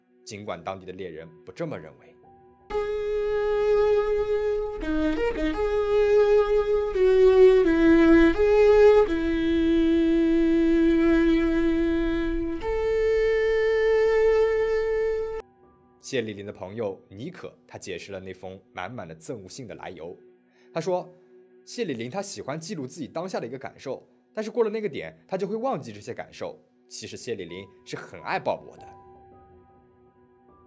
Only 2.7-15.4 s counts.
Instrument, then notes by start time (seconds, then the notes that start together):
viola
2.70 G#4
4.81 D#4
5.16 A#4
5.36 D#4
5.53 G#4
6.94 F#4
7.64 E4
8.34 G#4
9.07 E4
12.61 A4